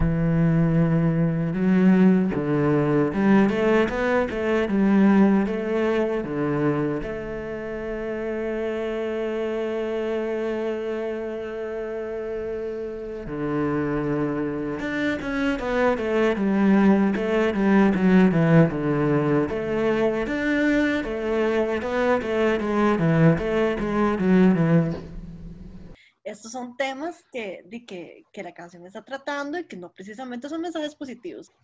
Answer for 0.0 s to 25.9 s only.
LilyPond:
\new Staff \with { instrumentName = "cello" } { \time 4/4 \tempo 4 = 77 e2 fis4 d4 | g8 a8 b8 a8 g4 a4 | d4 a2.~ | a1~ |
a4 d2 d'8 cis'8 | b8 a8 g4 a8 g8 fis8 e8 | d4 a4 d'4 a4 | b8 a8 gis8 e8 a8 gis8 fis8 e8 | }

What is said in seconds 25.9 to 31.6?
estos son temas que, de que, que, la canción está tratando y que no precisamente son mensajes positivos.